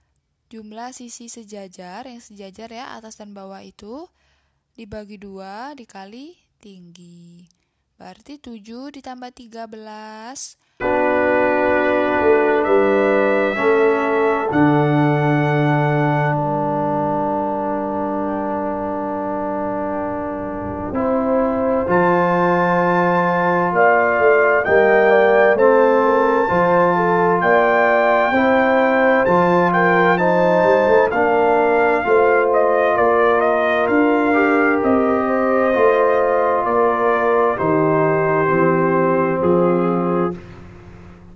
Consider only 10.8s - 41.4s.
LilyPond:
<<
  \new Staff \with { instrumentName = "trumpet" } { \time 4/4 \tempo 4 = 65 b'2 e''2 | fis''2 g''2~ | g''1 | a''2 f''4 g''4 |
a''2 g''2 | a''8 g''8 a''4 f''4. dis''8 | d''8 dis''8 f''4 dis''2 | d''4 c''2 gis'4 | }
  \new Staff \with { instrumentName = "horn" } { \time 4/4 fis'2 b'4 a'4~ | a'2 ais'2~ | ais'2. c''4~ | c''2 d''4 dis''8 d''8 |
c''8 ais'8 c''8 a'8 d''4 c''4~ | c''8 ais'8 c''4 ais'4 c''4 | ais'2~ ais'8 c''4. | ais'4 g'2 f'4 | }
  \new Staff \with { instrumentName = "trombone" } { \time 4/4 d'2. cis'4 | d'1~ | d'2. e'4 | f'2. ais4 |
c'4 f'2 e'4 | f'4 dis'4 d'4 f'4~ | f'4. g'4. f'4~ | f'4 dis'4 c'2 | }
  \new Staff \with { instrumentName = "tuba" } { \time 4/4 b4. a8 g4 a4 | d2 g2~ | g2. c'4 | f2 ais8 a8 g4 |
a4 f4 ais4 c'4 | f4. g16 a16 ais4 a4 | ais4 d'4 c'4 a4 | ais4 dis4 e4 f4 | }
>>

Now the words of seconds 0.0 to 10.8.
Jumlah sisi sejajar, yang sejajar ya, atas dan bawah itu dibagi dua dikali tinggi. Berarti 7 ditambah 13